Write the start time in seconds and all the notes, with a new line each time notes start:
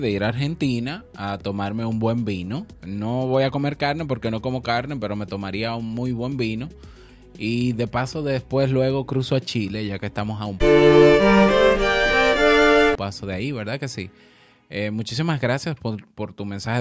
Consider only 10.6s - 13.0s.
10.60 D3 F4 A4 D5
11.18 G3 G4 A#4
11.48 A3 C5
11.77 A#3 D5 G5
12.09 C4 A#4
12.35 D4 A4 F5